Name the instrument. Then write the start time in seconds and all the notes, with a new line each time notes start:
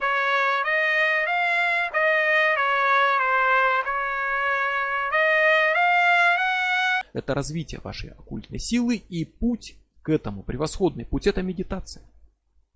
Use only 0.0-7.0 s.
trumpet
0.00 C#5
0.64 D#5
1.26 F5
1.93 D#5
2.56 C#5
3.19 C5
3.84 C#5
5.11 D#5
5.74 F5
6.37 F#5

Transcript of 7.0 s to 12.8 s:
Это развитие вашей оккультной силы и путь к этому. Превосходный путь– это медитация.